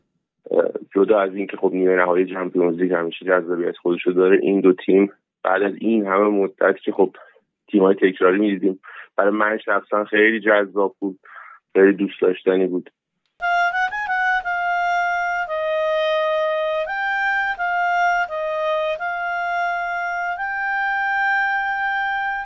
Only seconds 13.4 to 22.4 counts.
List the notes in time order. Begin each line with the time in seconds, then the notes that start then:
13.40 F5
13.72 F#5
13.90 G#5
14.07 F#5
14.43 F5
15.47 D#5
16.86 G5
17.57 F5
18.28 D#5
18.98 F5
20.36 G5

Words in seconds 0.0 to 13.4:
جدا از اینکه خب نیمه نهایی چمپیونز لیگ همیشه جذابیت خودشو داره این دو تیم بعد از این همه مدت که خب تیم های تکراری می‌دیدیم برای من شخصا خیلی جذاب بود خیلی دوست داشتنی بود.